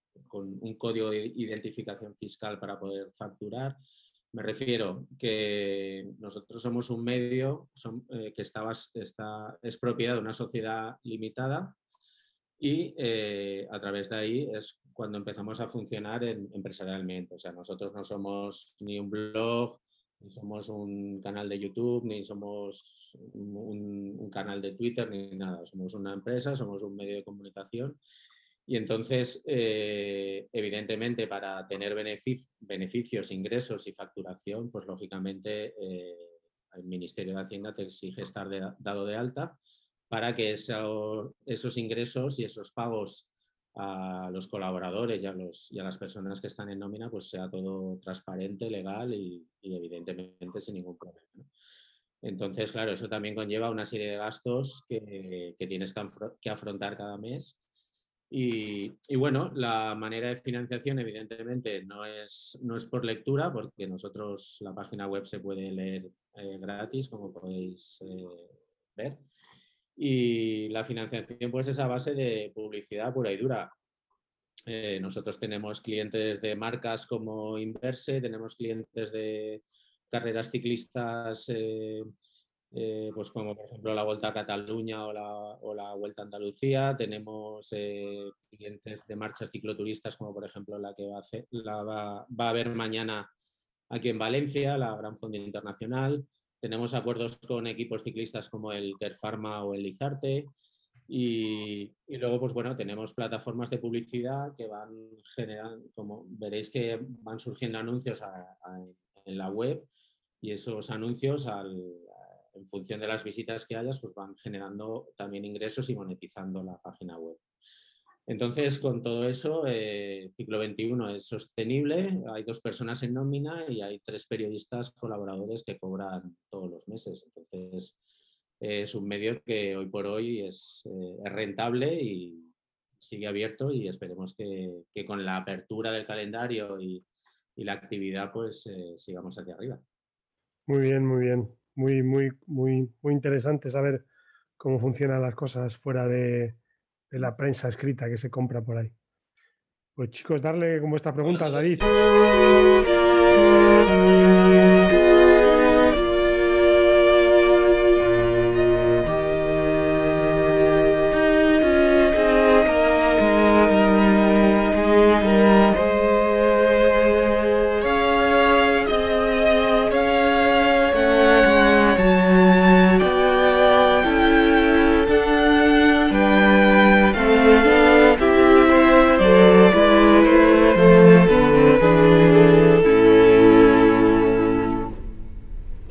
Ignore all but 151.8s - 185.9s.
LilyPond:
<<
  \new Staff \with { instrumentName = "violin" } { \time 4/4 \tempo 4 = 58 dis''4 d''4 dis''2 | d''2~ d''8 dis''4.~ | dis''1~ | dis''2.~ dis''8 f''8~ |
f''8 dis''4 f''4 fis''4 a''8~ | a''8 g''2 fis''4 g''8~ | g''8 f''4 e''4 d''4 c''8~ | c''8 b'4 a'2~ a'8 | }
  \new Staff \with { instrumentName = "violin" } { \time 4/4 b'4 ais'2 gis'4 | ais'1~ | ais'2 gis'8 ais'4.~ | ais'8 gis'8 ais'8 c''2 cis''8~ |
cis''8 dis''4 cis''2~ cis''8~ | cis''8 d''4 a'2 b'8~ | b'8 a'4 g'8 c''4 b'4 | a'4 gis'4 e'2 | }
  \new Staff \with { instrumentName = "viola" } { \time 4/4 gis'8 fis'8 f'4 fis'4 f'8 dis'8 | f'2. g'4~ | g'4. f'8 dis'2~ | dis'4. gis'2~ gis'8~ |
gis'2~ gis'8 cis'4 fis'8~ | fis'4. e'4 d'4.~ | d'8 c'8 d'8 e'4 a'8 e'4 | a8 b16 c'16 d'4 cis'2 | }
  \new Staff \with { instrumentName = "cello" } { \time 4/4 gis4 ais8 gis8 fis4 b4 | ais2 ais,4 dis4~ | dis4 dis'8 cis'8 c'8 ais8 gis8 g8~ | g8 gis8 g8 gis2 cis'8~ |
cis'8 c'4 cis'4 a8 gis8 fis8~ | fis8 b4 cis'4 d'4 g8~ | g8 a8 b8 c'4 fis8 gis8 a8 | f8 d8 e4 a,2 | }
>>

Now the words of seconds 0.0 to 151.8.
un código de identificación fiscal para poder facturar. Me refiero que nosotros somos un medio eh, que está, es propiedad de una sociedad limitada y eh, a través de ahí es cuando empezamos a funcionar empresarialmente. O sea, nosotros no somos ni un blog, ni somos un canal de YouTube, ni somos un, canal de Twitter, ni nada. Somos una empresa, somos un medio de comunicación. Y entonces, eh, evidentemente, para tener beneficios, ingresos y facturación, pues lógicamente eh, el Ministerio de Hacienda te exige estar dado de alta para que esos ingresos y esos pagos a los colaboradores y a, los, y las personas que están en nómina, pues sea todo transparente, legal y, evidentemente sin ningún problema. Entonces, claro, eso también conlleva una serie de gastos que, tienes que, afrontar cada mes. Y, bueno, la manera de financiación evidentemente no es, no es por lectura, porque nosotros la página web se puede leer eh, gratis, como podéis eh, ver. Y la financiación pues es a base de publicidad pura y dura. Eh, nosotros tenemos clientes de marcas como Inverse, tenemos clientes de carreras ciclistas, eh, eh, pues como por ejemplo la Vuelta a Cataluña o la, o la Vuelta a Andalucía, tenemos clientes de marchas cicloturistas como por ejemplo la que va a, la va, va a haber mañana aquí en Valencia, la Gran Fondo Internacional, tenemos acuerdos con equipos ciclistas como el Terfarma o el Lizarte. Y, luego, pues bueno, tenemos plataformas de publicidad que van generando, como veréis que van surgiendo anuncios en la web y esos anuncios en función de las visitas que hayas, pues van generando también ingresos y monetizando la página web. Entonces, con todo eso, eh, Ciclo 21 es sostenible, hay dos personas en nómina y hay tres periodistas colaboradores que cobran todos los meses. Entonces, es un medio que hoy por hoy es, eh, rentable y sigue abierto y esperemos que, con la apertura del calendario y, la actividad, pues eh, sigamos hacia arriba. Muy bien, muy bien. Muy, muy, muy, muy interesante saber cómo funcionan las cosas fuera de, de la prensa escrita que se compra por ahí. Pues chicos, darle como esta pregunta a David.